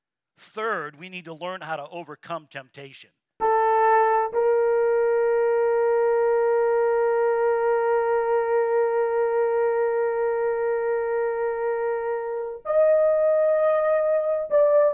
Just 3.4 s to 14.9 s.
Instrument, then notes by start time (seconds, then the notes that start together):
horn
3.40 A4
4.32 A#4
12.65 D#5
14.50 D5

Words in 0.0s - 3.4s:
Third, we need to learn how to overcome temptation.